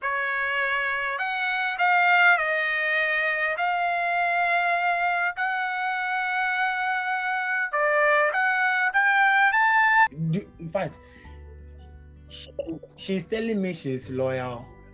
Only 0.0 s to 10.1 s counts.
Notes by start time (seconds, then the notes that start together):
0.02 C#5
1.18 F#5
1.78 F5
2.37 D#5
3.57 F5
5.36 F#5
7.71 D5
8.32 F#5
8.93 G5
9.52 A5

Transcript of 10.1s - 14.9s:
In fact, she- she's telling me she's loyal,